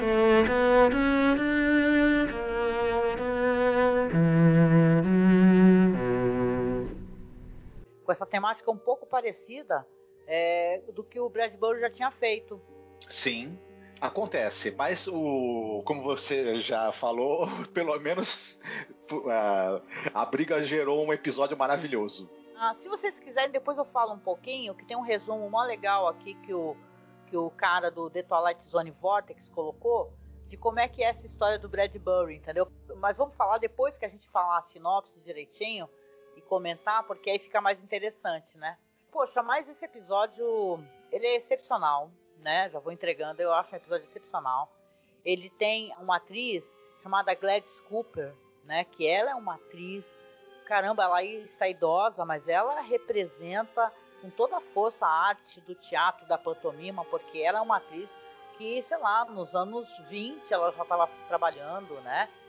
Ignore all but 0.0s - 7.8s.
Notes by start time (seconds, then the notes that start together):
0.00 A3
0.47 B3
0.91 C#4
1.37 D4
2.29 A#3
3.18 B3
4.12 E3
5.03 F#3
5.93 B2